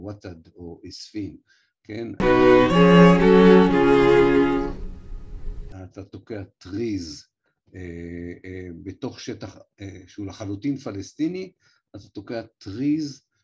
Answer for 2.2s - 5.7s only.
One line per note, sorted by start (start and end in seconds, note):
2.20 2.69 B2
2.20 2.72 D#4
2.20 2.70 F#4
2.20 2.68 B4
2.68 3.19 F3
2.68 4.72 C#4
2.68 3.20 G#4
2.68 3.18 C#5
3.20 3.70 F#3
3.20 3.69 F#4
3.20 3.70 A4
3.70 4.69 C#3
3.70 4.71 F4
3.70 4.69 G#4